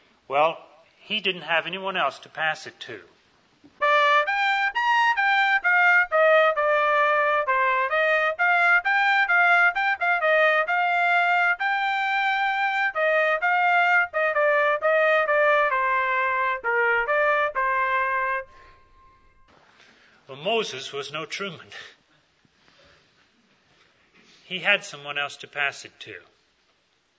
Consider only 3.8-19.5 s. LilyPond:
\new Staff \with { instrumentName = "trumpet" } { \time 4/4 \tempo 4 = 131 d''4 g''4 ais''4 g''4 | f''4 dis''4 d''2 | c''4 dis''4 f''4 g''4 | f''4 g''8 f''8 dis''4 f''4~ |
f''4 g''2. | dis''4 f''4. dis''8 d''4 | dis''4 d''4 c''2 | ais'4 d''4 c''2 | }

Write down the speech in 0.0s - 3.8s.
Well, he didn't have anyone else to pass it to.